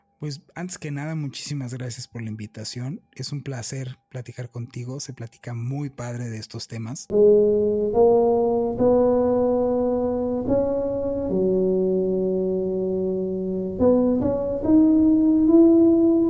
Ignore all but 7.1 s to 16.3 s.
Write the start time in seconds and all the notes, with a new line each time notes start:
7.10 G#3
7.93 A#3
8.78 B3
10.47 C#4
11.29 F#3
13.79 B3
14.21 C#4
14.64 D#4
15.47 E4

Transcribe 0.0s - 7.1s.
Pues antes que nada, muchísimas gracias por la invitación. Es un placer platicar contigo. Se platica muy padre de estos temas.